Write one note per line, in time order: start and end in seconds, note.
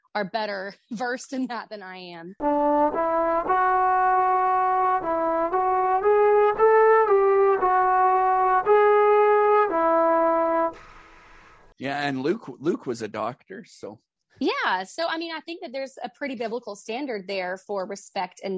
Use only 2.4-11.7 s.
2.40 2.92 D4
2.94 3.45 E4
3.47 5.02 F#4
5.02 5.51 E4
5.51 6.02 F#4
6.02 6.53 G#4
6.58 7.07 A4
7.07 7.59 G4
7.61 8.64 F#4
8.65 9.69 G#4
9.69 10.72 E4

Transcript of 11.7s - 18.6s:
Yeah, and Luke Luke was a doctor, so yeah. So I mean, I think that there's a pretty biblical standard there for respect in